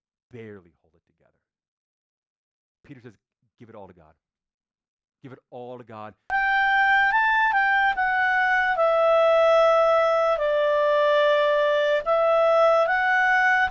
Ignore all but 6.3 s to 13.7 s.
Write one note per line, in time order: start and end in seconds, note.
6.30 7.11 G5
7.11 7.52 A5
7.52 7.93 G5
7.96 8.76 F#5
8.76 10.37 E5
10.37 12.02 D5
12.05 12.86 E5
12.86 13.69 F#5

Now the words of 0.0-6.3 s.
barely hold it together. Peter says, Give it all to God. Give it all to God.